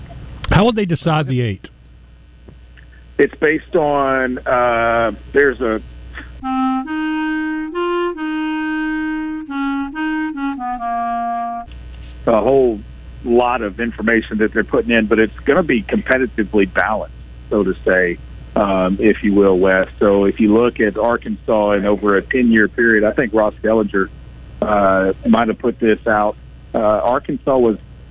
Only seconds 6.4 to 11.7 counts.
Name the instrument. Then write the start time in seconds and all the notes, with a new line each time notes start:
clarinet
6.42 C4
6.84 D#4
7.72 F4
8.14 D#4
9.46 C#4
9.92 D#4
10.33 C#4
10.56 B3
10.77 A#3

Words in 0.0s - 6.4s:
How would they decide the eight? It's based on uh, there's a